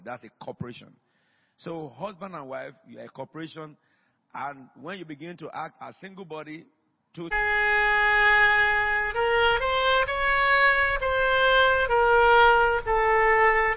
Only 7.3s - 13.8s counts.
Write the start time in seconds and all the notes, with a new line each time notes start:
7.30 G#4
9.14 A#4
9.60 C5
10.07 C#5
11.00 C5
11.88 A#4
12.86 A4